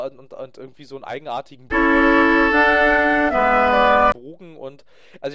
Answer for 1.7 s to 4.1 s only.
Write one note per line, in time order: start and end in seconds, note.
1.70 2.52 C#4
1.70 2.51 E4
1.70 3.31 A4
1.70 2.52 C#5
2.51 3.31 D4
2.51 3.33 D4
2.51 3.30 F#5
3.30 4.12 G#3
3.30 4.12 B3
3.30 4.12 B4
3.30 3.70 E5
3.71 4.12 D5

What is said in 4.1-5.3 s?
Bogen und, also